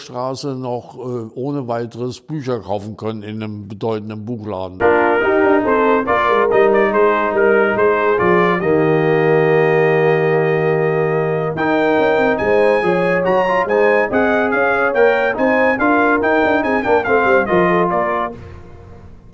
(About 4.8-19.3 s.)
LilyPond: <<
  \new Staff \with { instrumentName = "trumpet" } { \time 4/4 \tempo 4 = 142 ais'2 c''4 d''4 | dis''8 d''8 c''4 ais'4 c''4 | d''4 dis''2.~ | dis''1 |
g''2 gis''2 | ais''4 gis''4 fis''4 f''4 | g''4 gis''4 f''4 g''4 | gis''8 g''8 f''4 dis''4 d''4 | }
  \new Staff \with { instrumentName = "horn" } { \time 4/4 f'4 g'4 a'4 ais'4~ | ais'4 gis'4 ais'4 gis'4~ | gis'4 g'2.~ | g'1 |
ais'2 c''4 cis''4~ | cis''4 c''4 dis''4 cis''4~ | cis''4 c''4 ais'2 | gis'8 ais'8 c''4 ais'8 a'8 ais'4 | }
  \new Staff \with { instrumentName = "trombone" } { \time 4/4 d'4 dis'2 f'4 | dis'1 | f'4 ais2.~ | ais1 |
dis'2. gis'4 | fis'8 f'8 dis'4 gis'2 | ais'4 dis'4 f'4 dis'4~ | dis'8 d'8 c'4 f'2 | }
  \new Staff \with { instrumentName = "tuba" } { \time 4/4 ais4 dis'8 d'8 c'4 ais8 gis8 | g4 gis4 g4 gis4 | f4 dis2.~ | dis1 |
dis'4 cis'8 c'8 gis4 f4 | fis4 gis4 c'4 cis'4 | ais4 c'4 d'4 dis'8 d'8 | c'8 ais8 a8 g8 f4 ais4 | }
>>